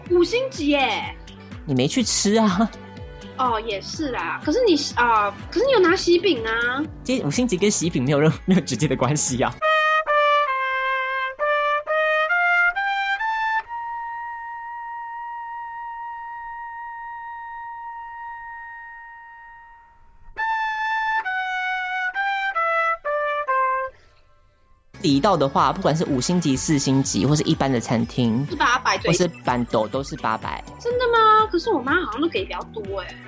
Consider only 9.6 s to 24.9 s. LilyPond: \new Staff \with { instrumentName = "trumpet" } { \time 4/4 \tempo 4 = 134 dis''4 d''4 c''2 | d''4 dis''4 f''4 g''4 | a''4 ais''2.~ | ais''1~ |
ais''1~ | ais''1 | a''2 fis''2 | g''4 e''4 d''4 c''4 | }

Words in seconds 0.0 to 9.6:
五星级耶？你没去吃啊？哦，也是啦。可是你啊、呃，可是你有拿喜饼啊。其实五星级跟喜饼没有任没有直接的关系啊。